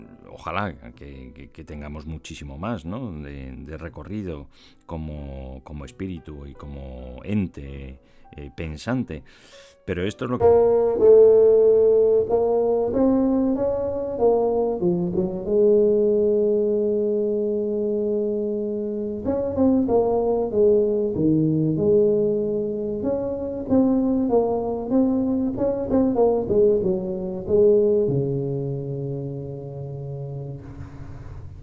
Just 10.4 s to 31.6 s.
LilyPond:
\new Staff \with { instrumentName = "tuba" } { \time 4/4 \tempo 4 = 95 ais4 a2 ais4 | c'4 cis'4 ais4 f8 fis8 | gis1~ | gis2 cis'8 c'8 ais4 |
gis4 dis4 gis2 | cis'4 c'4 ais4 c'4 | cis'8 c'8 ais8 gis8 fis4 gis4 | cis1 | }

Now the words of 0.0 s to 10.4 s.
ojalá que, tengamos muchísimo más ¿no? de, de recorrido como, como espíritu y como ente pensante. Pero esto es lo